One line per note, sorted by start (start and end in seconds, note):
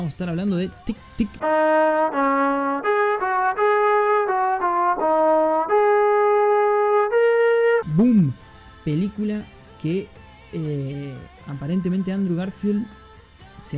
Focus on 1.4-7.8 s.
1.42 2.12 D#4
2.12 2.83 C#4
2.83 3.19 G#4
3.20 3.56 F#4
3.56 4.27 G#4
4.27 4.60 F#4
4.60 4.96 F4
4.99 5.69 D#4
5.69 7.10 G#4
7.10 7.82 A#4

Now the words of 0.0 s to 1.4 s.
a estar hablando de Tic Tic